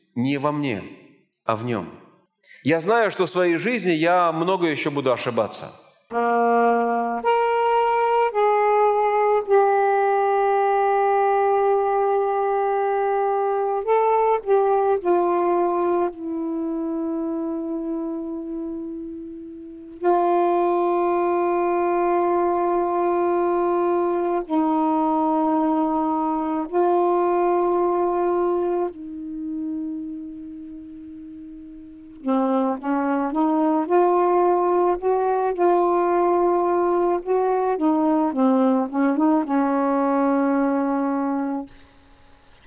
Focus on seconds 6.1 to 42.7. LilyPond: \new Staff \with { instrumentName = "saxophone" } { \time 4/4 \tempo 4 = 54 ais4 ais'4 gis'4 g'4~ | g'2. a'8 g'8 | f'4 e'2.~ | e'8 f'2.~ f'8~ |
f'8 dis'2 f'4.~ | f'8 dis'2. c'8 | cis'8 dis'8 f'4 fis'8 f'4. | fis'8 dis'8 c'8 cis'16 dis'16 cis'2 | }